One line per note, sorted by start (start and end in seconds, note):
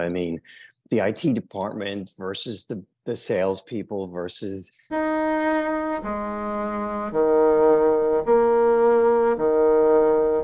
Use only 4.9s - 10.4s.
4.90 6.01 D#4
6.03 7.12 G#3
7.12 8.23 D#3
8.25 9.36 A#3
9.37 10.44 D#3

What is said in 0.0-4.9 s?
I mean the IT department versus the the salespeople versus